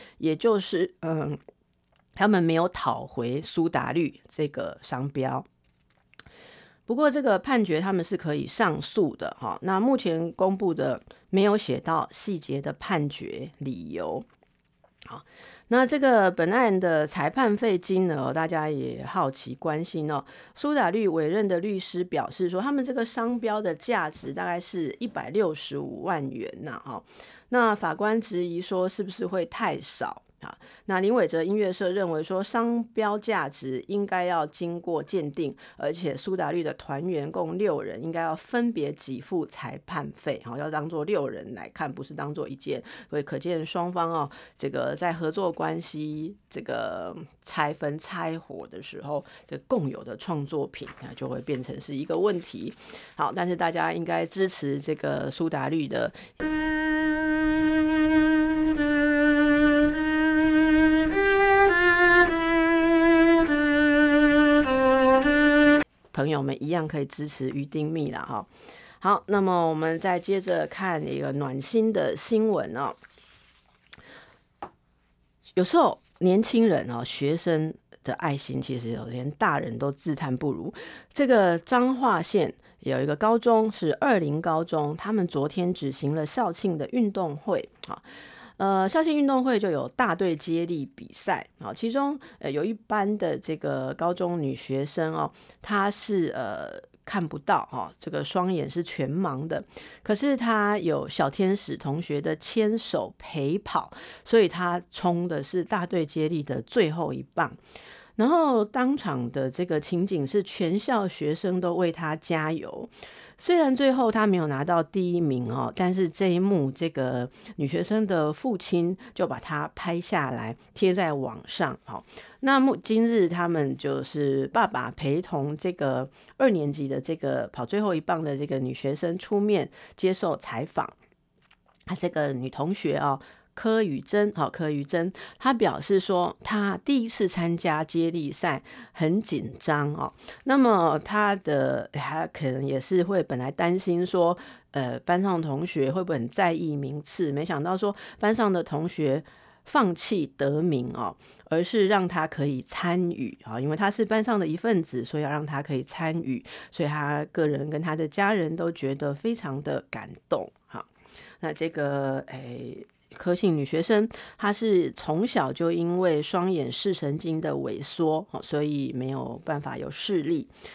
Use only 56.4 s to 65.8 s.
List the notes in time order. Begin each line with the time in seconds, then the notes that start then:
56.40 D#4
58.75 D4
59.93 D#4
61.11 G4
61.68 F4
62.28 E4
63.46 D4
64.64 C4
65.22 D4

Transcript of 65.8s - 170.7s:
朋友们，一样可以支持于丁密了哈。好，那么我们再接着看一个暖心的新闻哦。有时候年轻人哦，学生的爱心其实有连大人都自叹不如。这个彰化县有一个高中是二零高中，他们昨天举行了校庆的运动会啊。呃，校庆运动会就有大队接力比赛啊，其中呃有一班的这个高中女学生哦，她是呃。看不到哈，这个双眼是全盲的，可是他有小天使同学的牵手陪跑，所以他冲的是大队接力的最后一棒。然后当场的这个情景是全校学生都为他加油。虽然最后他没有拿到第一名哦，但是这一幕这个女学生的父亲就把他拍下来贴在网上。好，那么今日他们就是爸爸陪同这个二年级的这个跑最后一棒的这个女学生出面接受采访。啊，这个女同学哦。柯宇珍，好，柯宇珍，他表示说，他第一次参加接力赛很紧张哦。那么他的他可能也是会本来担心说，呃，班上同学会不会很在意名次？没想到说班上的同学放弃得名哦，而是让他可以参与啊，因为他是班上的一份子，所以要让他可以参与，所以他个人跟他的家人都觉得非常的感动。哈，那这个诶。科姓女学生，她是从小就因为双眼视神经的萎缩，所以没有办法有视力。